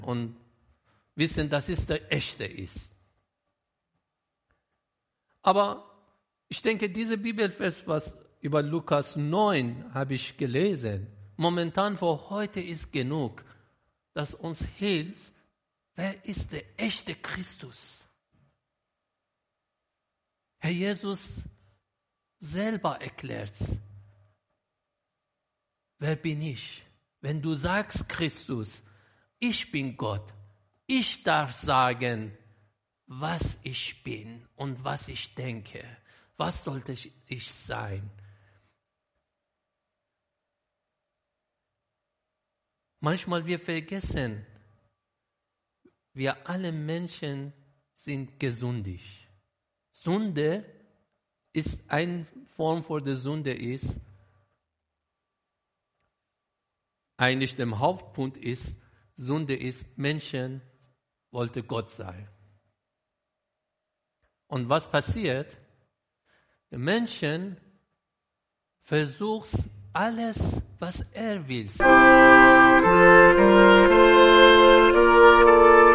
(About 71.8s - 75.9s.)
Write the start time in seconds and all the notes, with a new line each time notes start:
71.80 C3 E4 G4 C5
72.82 F3 F4 A4
73.36 G3 A#4
73.88 A3 C5
74.93 A#3 A#4 D5
75.45 A4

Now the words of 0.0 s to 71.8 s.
und wissen, dass es der echte ist. Aber ich denke, diese Bibelvers, was über Lukas 9 habe ich gelesen, momentan für heute ist genug, dass uns hilft, wer ist der echte Christus? Herr Jesus selber erklärt, wer bin ich? Wenn du sagst Christus, ich bin Gott, ich darf sagen, was ich bin und was ich denke. Was sollte ich sein? Manchmal wir vergessen, wir alle Menschen sind gesundig. Sünde ist eine Form von der Sünde ist, eigentlich der Hauptpunkt ist, Sünde ist, Menschen wollte Gott sein. Und was passiert? Der Menschen versucht alles, was er will,